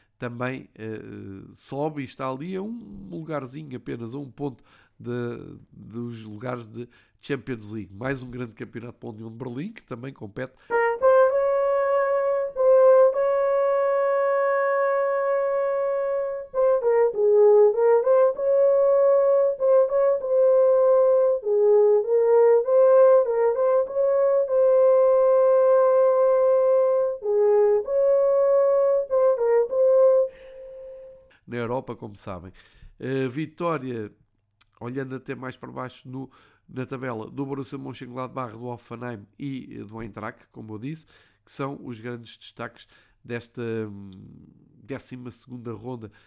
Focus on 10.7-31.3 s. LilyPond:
\new Staff \with { instrumentName = "horn" } { \time 4/4 \tempo 4 = 98 ais'8 c''8 cis''2 c''4 | cis''1~ | cis''4. c''8 ais'8 gis'4 ais'8 | c''8 cis''2 c''8 cis''8 c''8~ |
c''4. gis'4 ais'4 c''8~ | c''8 ais'8 c''8 cis''4 c''4.~ | c''2. gis'4 | cis''2 c''8 ais'8 c''4 | }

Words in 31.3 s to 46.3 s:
na Europa, como sabem. Uh, vitória olhando até mais para baixo no, na tabela do Borussia Mönchengladbach, do Hoffenheim e do Eintracht, como eu disse, que são os grandes destaques desta 12 hum, ronda